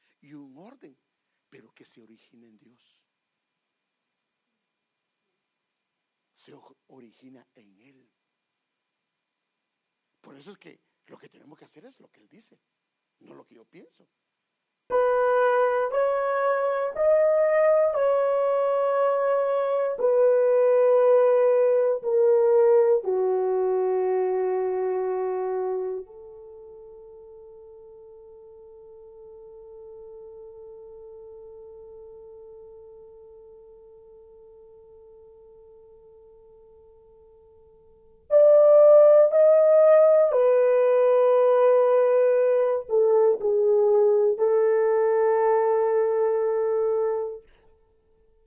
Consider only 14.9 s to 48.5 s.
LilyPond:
\new Staff \with { instrumentName = "horn" } { \time 4/4 \tempo 4 = 59 b'4 cis''4 dis''4 cis''4~ | cis''4 b'2 ais'4 | fis'2. a'4~ | a'1~ |
a'1~ | a'2. d''4 | dis''4 b'2~ b'8 a'8 | gis'4 a'2. | }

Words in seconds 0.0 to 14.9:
y un orden, pero que se origina en Dios. se origina en Él. Por eso es que lo que tenemos que hacer es lo que Él dice, no lo que yo pienso.